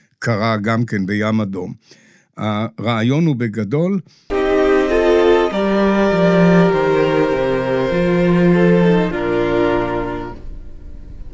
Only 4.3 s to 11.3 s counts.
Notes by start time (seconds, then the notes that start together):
4.30 C4 D#4 G4 D#5
4.89 F4 A4
5.51 G3 G4 A#4 D5
6.11 F3
6.72 D#3 C5
7.31 C3
7.90 F3 F4
8.54 A4
8.83 D#4
9.10 A#2 D4 F4 A#4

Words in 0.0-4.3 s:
קרה גם כן בים אדום. הרעיון הוא בגדול,